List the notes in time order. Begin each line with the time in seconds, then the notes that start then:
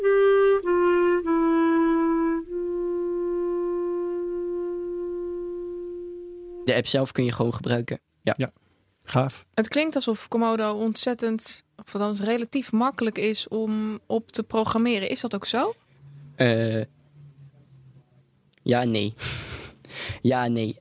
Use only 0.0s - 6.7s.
0.00 G4
0.62 F4
1.23 E4
2.43 F4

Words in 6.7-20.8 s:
De app zelf kun je gewoon gebruiken. Ja. Gaaf. Het klinkt alsof Komodo ontzettend, of althans relatief makkelijk is om op te programmeren. Is dat ook zo? Eh, ja, nee. ja, nee.